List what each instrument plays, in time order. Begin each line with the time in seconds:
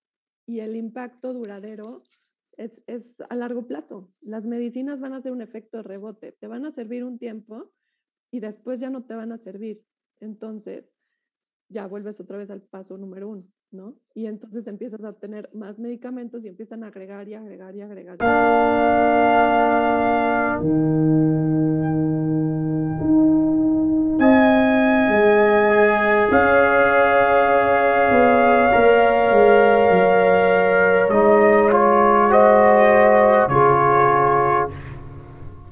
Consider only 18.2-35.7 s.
18.20 tuba A#3, trombone D4, horn A#4, trumpet F5
20.59 tuba D#3, trombone D#4, trumpet G5
23.00 tuba D#4
24.19 tuba C4, horn D#5, trumpet G#5
25.08 tuba G#3
25.69 trombone G#4
26.30 tuba C#4, horn C#5, trumpet F5
28.10 tuba B3
28.72 tuba A#3, trombone A#4
29.31 tuba G#3
29.90 tuba F#3
31.08 tuba G#3, trombone D#4, trumpet D#5
31.71 trombone F4, trumpet C#5
32.30 trombone F#4, horn C5, trumpet D#5
33.48 tuba C#3, trombone F4, horn G#4, trumpet C#5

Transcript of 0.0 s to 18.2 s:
y el impacto duradero es, es, a largo plazo. Las medicinas van a hacer un efecto rebote, te van a servir un tiempo y después ya no te van a servir. Entonces, ya vuelves otra vez al paso número uno. Y entonces empiezas a tener más medicamentos y empiezan a agregar y agregar y agregar